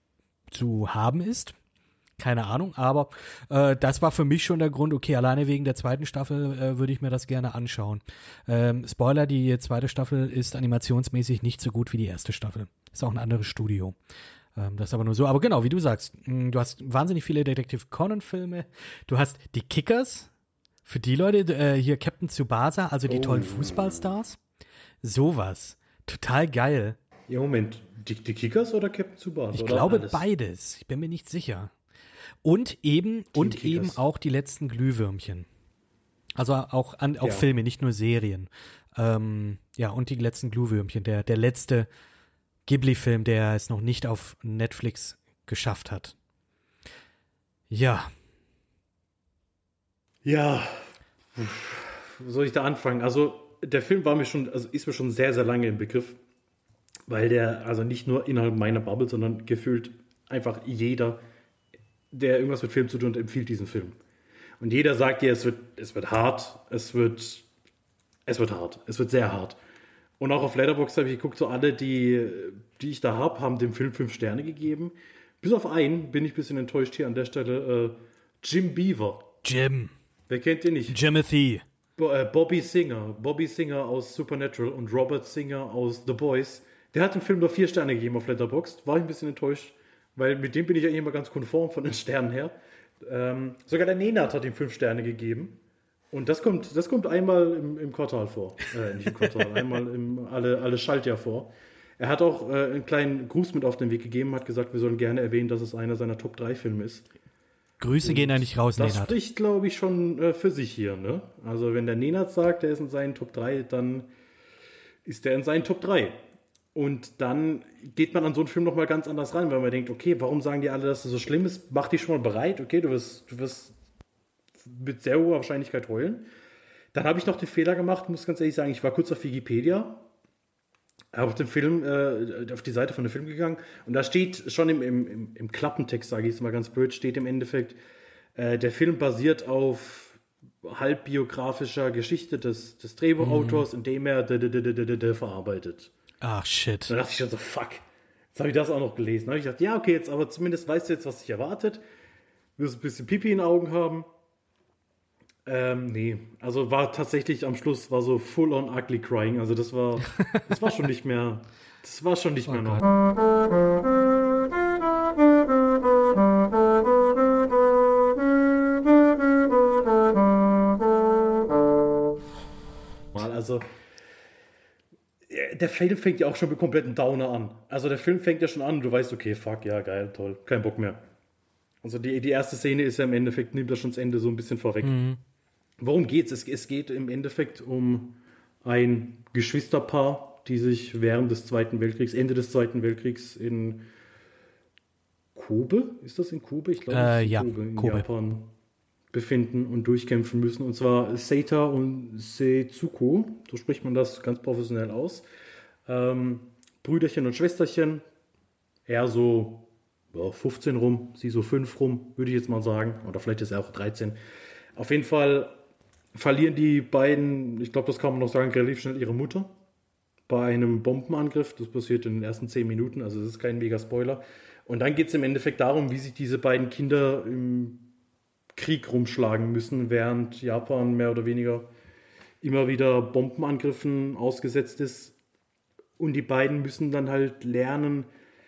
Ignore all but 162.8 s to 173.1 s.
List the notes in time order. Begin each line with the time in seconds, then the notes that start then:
162.80 G3
163.15 A3
163.49 F3
163.82 C4
164.51 F4
164.80 E4
165.16 D4
165.46 C4
165.82 B3
166.14 G3
166.51 A3
166.83 B3
167.14 C4
167.49 B3
168.15 C#4
168.84 D4
169.17 C#4
169.48 B3
169.84 A3
170.13 G3
170.78 A3
171.48 D3